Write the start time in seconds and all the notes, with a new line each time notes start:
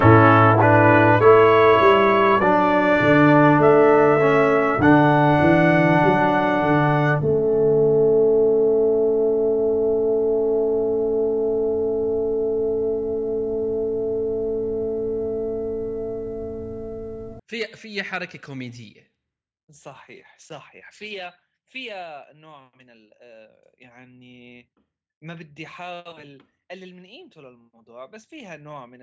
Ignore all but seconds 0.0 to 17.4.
0.00 A2 C#4 E4 A4
0.60 D4 B4
1.18 A3 E4 A4 C#5
1.80 G3
2.39 F#3 D4 D5
3.00 D3
3.58 A3 E5
4.19 C#4
4.78 D3 D4 F#5
5.41 E3
6.03 F#3
6.61 D3
7.19 A3 C#4 E5